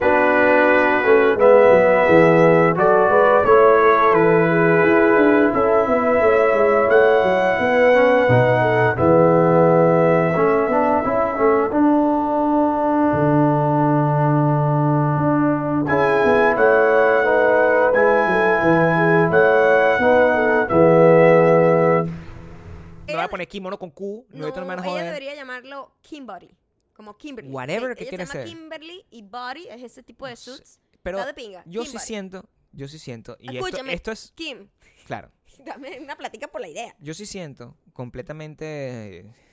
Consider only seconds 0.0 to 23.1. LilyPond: <<
  \new Staff \with { instrumentName = "trumpet" } { \time 4/4 \tempo 4 = 87 b'2 e''2 | d''4 cis''4 b'2 | e''2 fis''2~ | fis''4 e''2.~ |
e''4 fis''2.~ | fis''2. gis''4 | fis''2 gis''2 | fis''2 e''2 | }
  \new Staff \with { instrumentName = "horn" } { \time 4/4 fis'2 b'4 gis'4 | a'8 b'8 cis''8 a'4 gis'4. | a'8 b'8 cis''2 b'4~ | b'8 a'8 gis'2 a'4~ |
a'1~ | a'2. gis'4 | cis''4 b'4. a'8 b'8 gis'8 | cis''4 b'8 a'8 gis'2 | }
  \new Staff \with { instrumentName = "trombone" } { \time 4/4 d'4. cis'8 b2 | fis'4 e'2.~ | e'2.~ e'8 cis'8 | dis'4 b2 cis'8 d'8 |
e'8 cis'8 d'2.~ | d'2. e'4~ | e'4 dis'4 e'2~ | e'4 dis'4 b2 | }
  \new Staff \with { instrumentName = "tuba" } { \time 4/4 b4. a8 gis8 fis8 e4 | fis8 gis8 a4 e4 e'8 d'8 | cis'8 b8 a8 gis8 a8 fis8 b4 | b,4 e2 a8 b8 |
cis'8 a8 d'2 d4~ | d2 d'4 cis'8 b8 | a2 gis8 fis8 e4 | a4 b4 e2 | }
>>